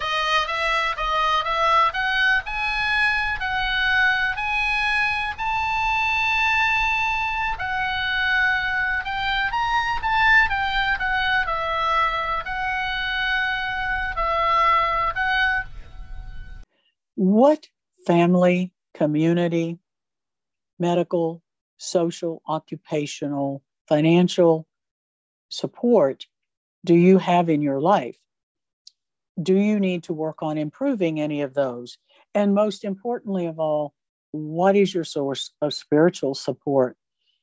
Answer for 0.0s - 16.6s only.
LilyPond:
\new Staff \with { instrumentName = "oboe" } { \time 4/4 \tempo 4 = 123 dis''4 e''4 dis''4 e''4 | fis''4 gis''2 fis''4~ | fis''4 gis''2 a''4~ | a''2.~ a''8 fis''8~ |
fis''2~ fis''8 g''4 ais''8~ | ais''8 a''4 g''4 fis''4 e''8~ | e''4. fis''2~ fis''8~ | fis''4 e''2 fis''4 | }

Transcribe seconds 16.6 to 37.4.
What family, community, medical, social, occupational, financial support do you have in your life? Do you need to work on improving any of those? And most importantly of all, what is your source of spiritual support?